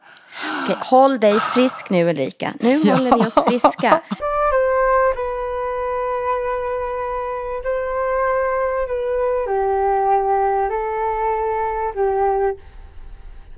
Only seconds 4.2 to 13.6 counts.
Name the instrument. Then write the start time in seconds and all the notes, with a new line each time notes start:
flute
4.20 D5
4.51 C5
5.15 B4
7.63 C5
8.87 B4
9.46 G4
10.69 A4
11.94 G4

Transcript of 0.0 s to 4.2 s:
Okej, håll dig frisk nu Ulrika. Nu Ja. håller vi oss friska.